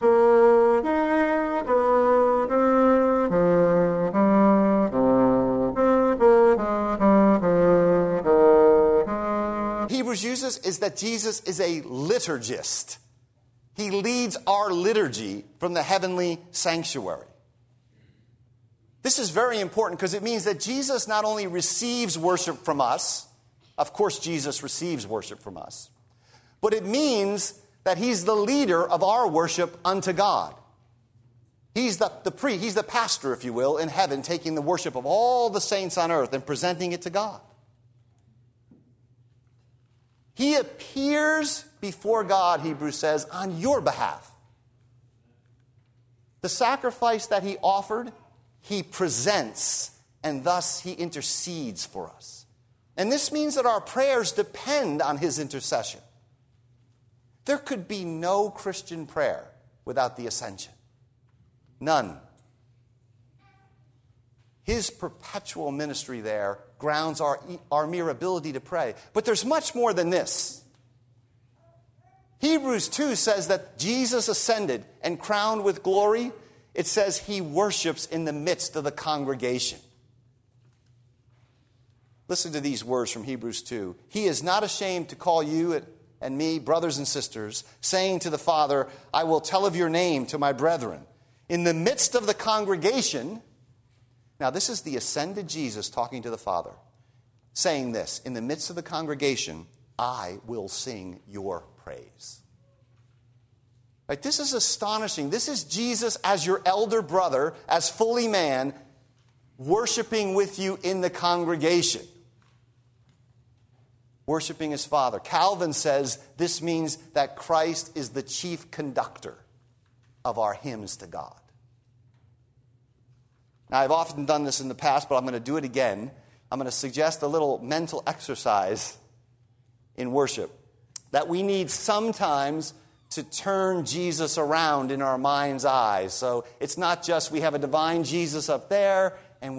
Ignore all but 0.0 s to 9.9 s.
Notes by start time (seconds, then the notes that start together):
0.01 A#3
0.82 D#4
1.66 B3
2.48 C4
3.29 F3
4.12 G3
4.90 C3
5.74 C4
6.19 A#3
6.56 G#3
6.98 G3
7.40 F3
8.23 D#3
9.05 G#3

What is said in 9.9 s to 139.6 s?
Hebrews uses is that Jesus is a liturgist. He leads our liturgy from the heavenly sanctuary. This is very important because it means that Jesus not only receives worship from us, Of course, Jesus receives worship from us. But it means that he's the leader of our worship unto God. He's the, the pre, he's the pastor, if you will, in heaven, taking the worship of all the saints on earth and presenting it to God. He appears before God, Hebrews says, on your behalf. The sacrifice that he offered, he presents, and thus he intercedes for us. And this means that our prayers depend on his intercession. There could be no Christian prayer without the ascension. None. His perpetual ministry there grounds our, our mere ability to pray. But there's much more than this. Hebrews 2 says that Jesus ascended and crowned with glory. It says he worships in the midst of the congregation. Listen to these words from Hebrews 2. He is not ashamed to call you and me brothers and sisters, saying to the Father, I will tell of your name to my brethren. In the midst of the congregation, now this is the ascended Jesus talking to the Father, saying this In the midst of the congregation, I will sing your praise. Right, this is astonishing. This is Jesus as your elder brother, as fully man, worshiping with you in the congregation. Worshiping his Father. Calvin says this means that Christ is the chief conductor of our hymns to God. Now, I've often done this in the past, but I'm going to do it again. I'm going to suggest a little mental exercise in worship that we need sometimes to turn Jesus around in our mind's eyes. So it's not just we have a divine Jesus up there and